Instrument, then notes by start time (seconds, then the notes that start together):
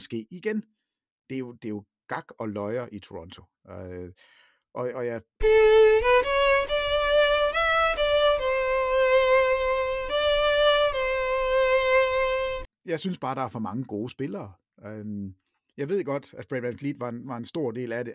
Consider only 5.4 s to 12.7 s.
violin
5.42 A4
6.01 B4
6.23 C#5
6.68 D5
7.53 E5
7.96 D5
8.38 C5
10.09 D5
10.92 C5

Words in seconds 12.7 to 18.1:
jeg synes bare, der er for mange gode spillere. Øh, jeg ved godt, at Fred Van Fleet var en, var en stor del af det.